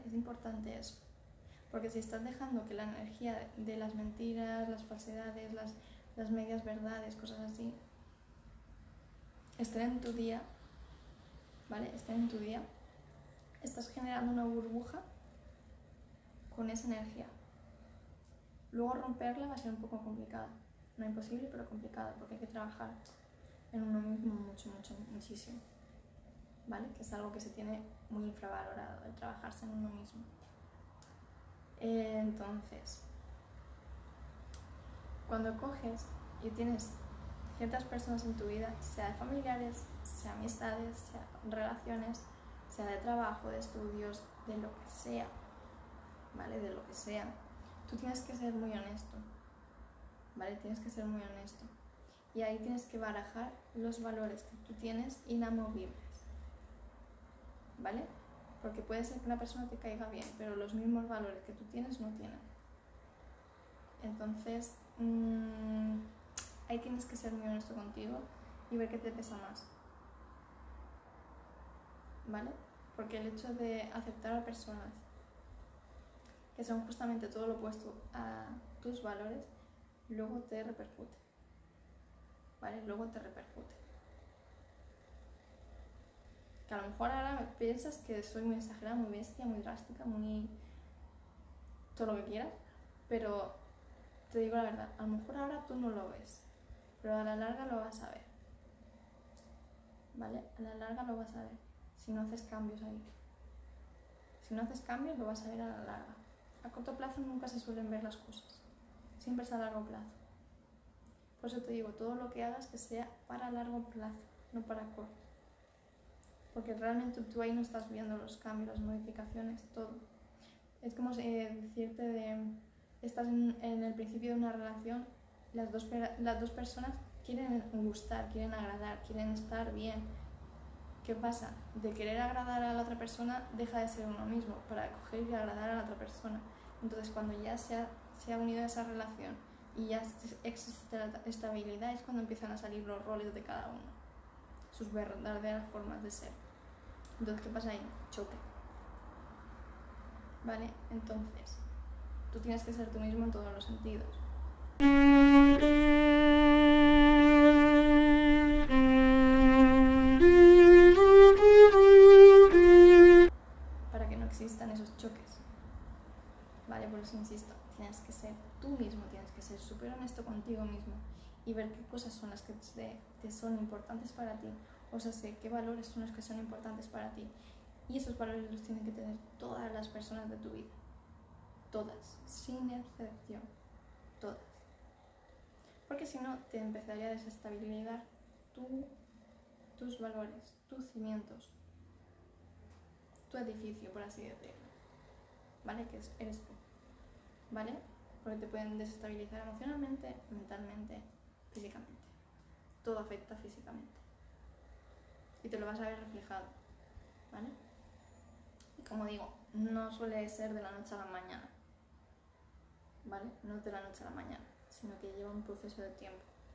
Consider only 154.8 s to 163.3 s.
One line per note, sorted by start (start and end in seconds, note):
154.80 155.57 C#4
155.59 158.67 D4
158.68 160.20 C4
160.20 160.95 F4
160.95 161.34 G4
161.38 161.72 G#4
161.72 162.49 G4
162.52 163.29 F4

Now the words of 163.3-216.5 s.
para que no existan esos choques. ¿Vale? Por eso insisto, tienes que ser tú mismo, tienes que ser súper honesto contigo mismo y ver qué cosas son las que te, son importantes para ti, o sea, sé qué valores son los que son importantes para ti. Y esos valores los tienen que tener todas las personas de tu vida todas, sin excepción, todas. Porque si no, te empezaría a desestabilizar tus valores, tus cimientos. tu edificio, por así decirlo. ¿Vale? Que es- eres tú. ¿Vale? Porque te pueden desestabilizar emocionalmente, mentalmente, físicamente. Todo afecta físicamente. Y te lo vas a ver reflejado. ¿Vale? Y como digo, no suele ser de la noche a la mañana. ¿Vale? No de la noche a la mañana, sino que lleva un proceso de tiempo,